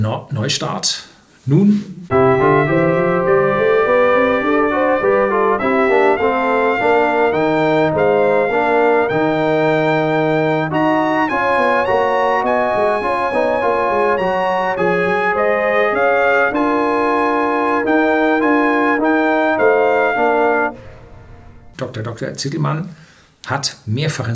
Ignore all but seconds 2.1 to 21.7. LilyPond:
<<
  \new Staff \with { instrumentName = "trumpet" } { \time 4/4 \tempo 4 = 103 e''2 d''2~ | d''2 e''4 f''4~ | f''4 g''4 f''2 | g''2~ g''8. ais''4 gis''16~ |
gis''8. ais''4 gis''2~ gis''16~ | gis''8. ais''4 gis''4 dis''4 f''16~ | f''8. gis''2~ gis''16 g''4 | gis''4 g''4 f''2 | }
  \new Staff \with { instrumentName = "horn" } { \time 4/4 g'4 c''2 b'4 | a'8 c''8 b'8 a'8 g'4 a'4 | ais'2 c''4 ais'4~ | ais'2~ ais'8. dis''4 cis''16~ |
cis''4.~ cis''16 dis''4 cis''4~ cis''16~ | cis''2~ cis''8. c''4 cis''16~ | cis''8. ais'2.~ ais'16~ | ais'2 c''4 ais'4 | }
  \new Staff \with { instrumentName = "trombone" } { \time 4/4 e'8 f'8 g'2.~ | g'8 fis'8 g'8 f'8 e'8 d'8 c'4 | d'4 dis'2 d'4 | dis'2~ dis'8. fis'4 f'16~ |
f'8. fis'2 f'8 dis'8 f'16~ | f'8. fis'4 gis'2~ gis'16~ | gis'8. f'2~ f'16 dis'4 | f'4 dis'2 d'4 | }
  \new Staff \with { instrumentName = "tuba" } { \time 4/4 c8 d8 e8 f8 g8 a8 b8 c'8 | d'4 g4 c'8 ais8 a4 | ais4 dis4 gis4 ais4 | dis2~ dis8. dis'4 cis'16~ |
cis'16 b8 ais4 b8 gis8 cis'8 b8 ais16~ | ais16 gis8 fis4 f8 fis8 gis4 cis'16~ | cis'8. d'2~ d'16 dis'4 | d'4 dis'4 a4 ais4 | }
>>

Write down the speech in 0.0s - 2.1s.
Neustart? Nun,